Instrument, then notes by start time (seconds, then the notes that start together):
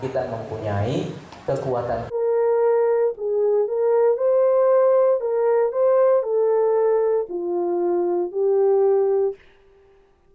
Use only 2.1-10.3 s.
horn
2.10 A#4
3.17 G#4
3.68 A#4
4.17 C5
5.20 A#4
5.72 C5
6.23 A4
7.29 F4
8.31 G4